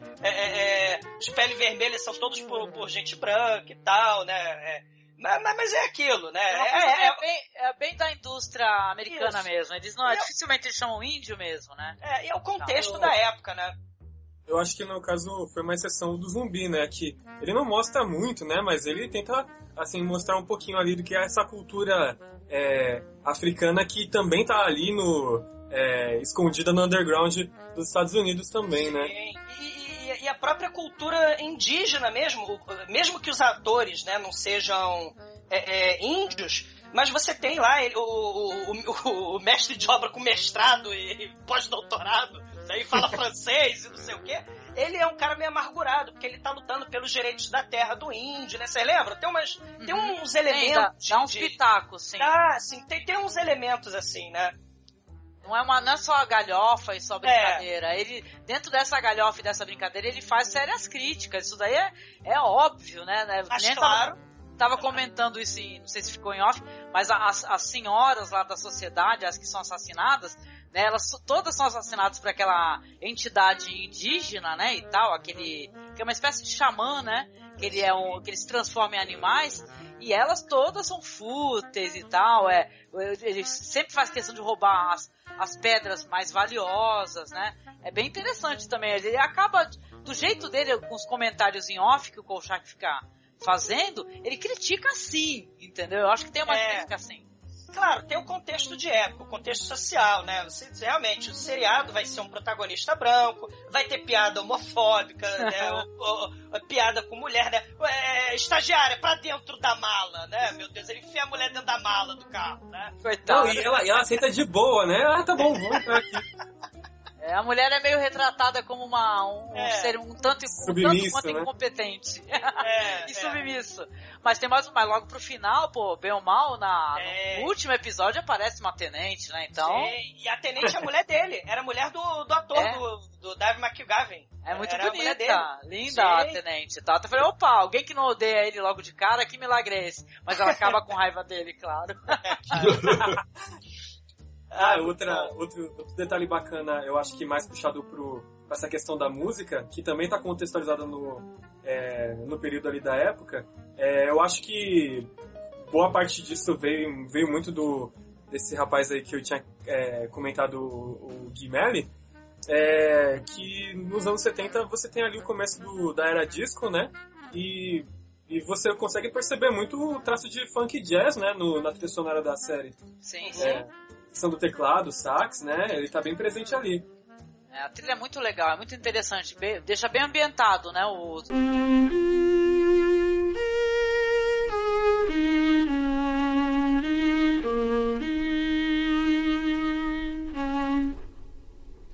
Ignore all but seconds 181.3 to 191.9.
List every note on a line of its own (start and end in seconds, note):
181.30 181.88 C4
181.90 183.35 F4
183.35 184.49 A#4
184.49 185.07 G#4
185.08 185.66 D#4
185.66 186.82 C#4
186.82 187.40 D#4
187.43 188.00 A#3
188.00 190.33 D#4
190.33 190.91 C#4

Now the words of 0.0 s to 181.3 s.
é, é, é, os peles vermelhas são todos por, por gente branca e tal, né? É, mas, mas- é aquilo, né? É, É, coisa é- bem, é bem da indústria americana Isso. mesmo. Eles não, dificilmente eles chamam índio mesmo, né? é, e é o contexto Não. da época, né? Eu acho que no caso foi uma exceção do zumbi, né? Que ele não mostra muito, né? Mas ele tenta, assim, mostrar um pouquinho ali do que é essa cultura é, africana que também tá ali no. é, escondida no underground dos Estados Unidos também, né? E, e- e a própria cultura indígena mesmo, mesmo que os atores né, não sejam é, é, índios, mas você tem lá ele- o, o- o- o mestre de obra com mestrado e pós-doutorado, e fala francês e não sei o quê. Ele é um cara meio amargurado, porque ele tá lutando pelos direitos da terra do índio, né? Você lembra? Tem, umas, tem uns Tem, dá, elementos. dá uns pitacos, sim. Ah, sim, tem, tem uns elementos assim, né? Não é, uma, não é só a galhofa e só brincadeira. Ele, dentro dessa galhofa e dessa brincadeira, ele faz sérias críticas. Isso daí é, é óbvio, né? né? Mas Nem claro. Tava, tava comentando isso, em- não sei se ficou em off, mas as, as senhoras lá da sociedade, as que são assassinadas, né? Elas todas são assassinadas por aquela entidade indígena, né? E tal, aquele. que é uma espécie de xamã, né? Que ele, é um, que ele se em animais. E elas todas são fúteis e tal. É, ele sempre faz questão de roubar as, as pedras mais valiosas, né? É bem interessante também. Ele acaba, do jeito dele, com os comentários em off que o Kolchak fica fazendo, ele critica sim, entendeu? Eu acho que tem uma É. crítica assim. Claro, tem o contexto de época, o contexto social, né? Você, realmente, o seriado vai ser um protagonista branco, vai ter piada homofóbica, né? O- o- piada com mulher, né? É, estagiária, pra dentro da mala, né? Meu Deus, ele enfia a mulher dentro da mala do carro, né? Coitado. Não, e ela, e ela aceita de boa, né? Ah, tá bom, vamos entrar aqui. É, a mulher é meio retratada como uma, um, um É. ser um tanto, um tanto quanto né? incompetente. É, e é. submisso. Mas tem mais, mas logo pro final, pô, bem ou mal, na, É. no último episódio aparece uma tenente, né? Então, Sim, E a tenente é a mulher dele, era a mulher do, do ator, É. do, do Dave McGavin. é muito era a bonita, linda a Sim. tenente. Tá? Eu falei, opa, alguém que não odeia ele logo de cara, que milagre é esse? Mas ela acaba com raiva dele, claro. Ah, outra, outro, outro detalhe bacana, eu acho que mais puxado pro, pra essa questão da música, que também está contextualizada no, é, no período ali da época, é, eu acho que boa parte disso veio, veio muito do desse rapaz aí que eu tinha é, comentado, o, o é, que nos anos 70 você tem ali o começo do, da era disco, né? E, e você consegue perceber muito o traço de funk jazz, né? No, na trilha sonora da série. Sim, sim. É, questão do teclado, sax, né? Ele tá bem presente ali. É, a trilha é muito legal, é muito interessante, bem- deixa bem ambientado, né, os,